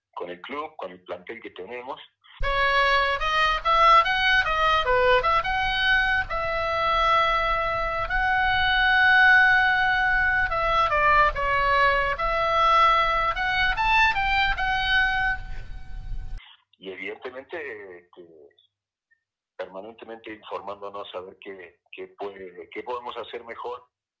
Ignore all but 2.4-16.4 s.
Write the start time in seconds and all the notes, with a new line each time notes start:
2.42 C#5
3.19 D#5
3.64 E5
4.04 F#5
4.45 D#5
4.85 B4
5.22 E5
5.43 F#5
6.29 E5
8.08 F#5
10.50 E5
10.90 D5
11.34 C#5
12.18 E5
13.35 F#5
13.76 A5
14.15 G5
14.56 F#5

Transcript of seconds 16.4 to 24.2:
y evidentemente este, permanentemente informándonos a ver qué, qué, puede, qué podemos hacer mejor